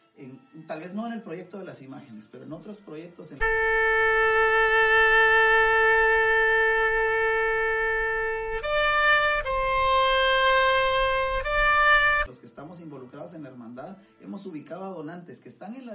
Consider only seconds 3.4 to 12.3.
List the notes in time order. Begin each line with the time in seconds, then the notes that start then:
3.40 A4
8.62 D5
9.44 C5
11.44 D5